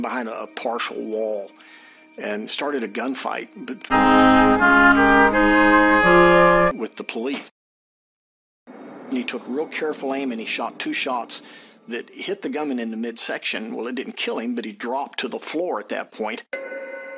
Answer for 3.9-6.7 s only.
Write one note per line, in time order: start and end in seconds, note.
3.90 4.60 G#2
3.90 4.59 C4
3.90 4.58 D#4
3.90 4.94 G#4
4.59 6.01 G#3
4.59 5.30 C#4
4.59 4.94 F4
4.95 5.30 G4
4.95 5.31 A#4
5.30 6.01 D#4
5.30 6.71 G#4
5.30 6.01 C5
6.01 6.71 F3
6.01 6.71 F4
6.01 6.71 D5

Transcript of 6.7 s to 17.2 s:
with the police. And he took real careful aim and he shot two shots that hit the gunman in the midsection. Well, it didn't kill him, but he dropped to the floor at that point.